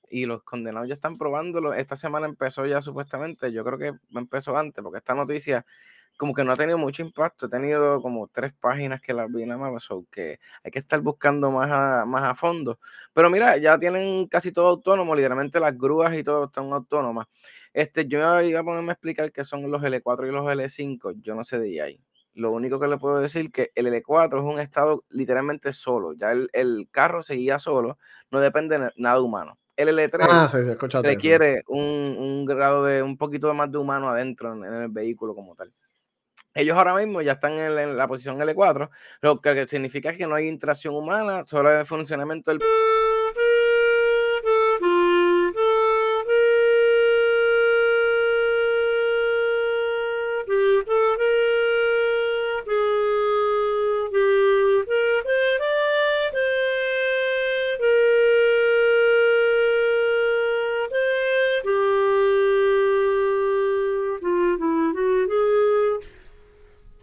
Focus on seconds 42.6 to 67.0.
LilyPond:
\new Staff \with { instrumentName = "clarinet" } { \time 4/4 \tempo 4 = 82 a'4 ais'4. a'8 f'4 | a'4 ais'2.~ | ais'2~ ais'8. g'8 a'8 ais'16~ | ais'4.~ ais'16 gis'2 g'16~ |
g'8. ais'8 c''8 d''4 c''4~ c''16~ | c''8. ais'2.~ ais'16~ | ais'4 c''4 g'2~ | g'4. f'8 e'8 fis'8 gis'4 | }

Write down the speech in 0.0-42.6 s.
y los condenados ya están probándolo. Esta semana empezó ya supuestamente, yo creo que empezó antes, porque esta noticia como que no ha tenido mucho impacto. He tenido como tres páginas que las vi nada más, o que hay que estar buscando más a, más a fondo. Pero mira, ya tienen casi todo autónomo, literalmente las grúas y todo están autónomas. Este, yo iba a ponerme a explicar qué son los L4 y los L5, yo no sé de ahí. Lo único que le puedo decir que el L4 es un estado literalmente solo, ya el, el carro seguía solo, no depende de nada humano. El L3 ah, requiere un, un, grado de un poquito más de humano adentro en el vehículo como tal. Ellos ahora mismo ya están en, la posición L4, lo que significa que no hay interacción humana, solo el funcionamiento del